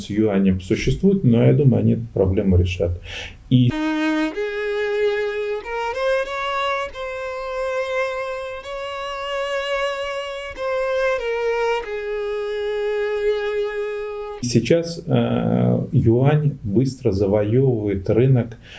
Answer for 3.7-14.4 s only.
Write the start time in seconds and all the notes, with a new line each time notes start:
3.70 D#4
4.34 G#4
5.64 A#4
5.94 C5
6.25 C#5
6.93 C5
8.63 C#5
10.56 C5
11.19 A#4
11.84 G#4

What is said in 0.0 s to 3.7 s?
с юанем существуют, но я думаю, они эту проблему решат. И